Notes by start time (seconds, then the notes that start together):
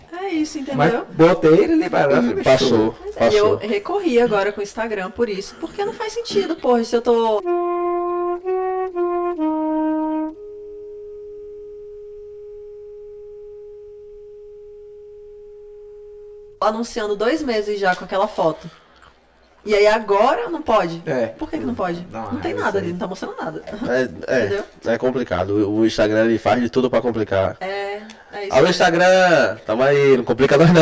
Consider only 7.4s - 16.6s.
7.40 F4
8.40 F#4
8.90 F4
9.34 D#4
10.30 G#4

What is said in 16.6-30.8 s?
anunciando dois meses já com aquela foto. E aí agora não pode. É. Por que, que não pode? Não, Não, tem é nada isso aí. ali, não tá mostrando nada. É, Entendeu? é, é complicado. O o Instagram ele faz de tudo pra complicar. É, é. Alô, aí. Instagram, tamo aí, não complica nós não.